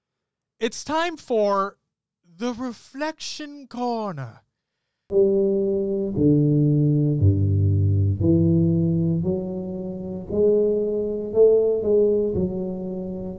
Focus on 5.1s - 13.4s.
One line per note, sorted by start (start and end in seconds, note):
5.10 6.13 G3
6.16 7.20 D3
7.20 8.20 G2
8.20 9.23 E3
9.23 10.27 F#3
10.31 11.33 G#3
11.33 11.82 A3
11.82 12.34 G#3
12.34 13.38 F#3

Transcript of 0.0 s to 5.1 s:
it's time for the Reflection Corner.